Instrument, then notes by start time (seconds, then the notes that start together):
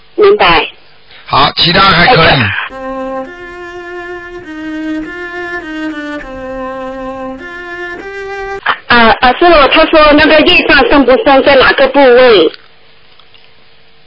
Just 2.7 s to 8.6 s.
cello
2.70 C4
3.25 F4
4.44 D#4
5.05 F4
5.61 D#4
5.91 D4
6.22 C4
7.38 F4
8.00 G4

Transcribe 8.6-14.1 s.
啊啊，师傅，他说那个业障生不生，在哪个部位？